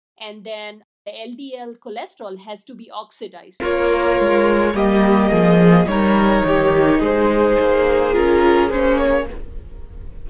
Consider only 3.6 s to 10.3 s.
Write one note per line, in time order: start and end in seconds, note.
3.60 4.19 A#3
3.60 4.73 F4
3.60 4.73 A#4
3.60 4.76 C#5
4.19 4.74 G#3
4.74 5.30 G3
4.74 5.88 A#3
4.74 5.30 G4
4.74 5.87 D#5
5.30 5.85 F3
5.30 5.87 G#4
5.85 6.42 G3
5.85 8.13 D#4
5.85 6.46 A#4
5.85 7.01 C#5
6.44 7.00 D#3
6.44 6.99 G4
6.99 7.56 G#3
6.99 9.25 G#4
6.99 8.13 C5
7.60 8.16 A#3
8.13 8.72 C#4
8.13 8.69 F4
8.13 8.70 A#4
8.70 9.29 A#3
8.70 9.27 C#4
8.70 8.97 C5
8.97 9.26 C#5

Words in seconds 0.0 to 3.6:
And then the LDL cholesterol has to be oxidized.